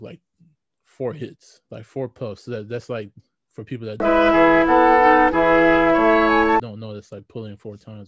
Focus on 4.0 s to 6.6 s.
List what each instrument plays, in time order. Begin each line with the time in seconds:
4.00 bassoon G#3, clarinet E4, oboe B4, flute E5
4.32 bassoon E3, oboe G#4
4.65 bassoon B3, oboe A4, flute F#5
4.99 clarinet D#4
5.31 bassoon E3, clarinet E4, oboe G#4, flute E5
5.93 bassoon A3, oboe C#5
6.28 flute G#5
6.47 flute A5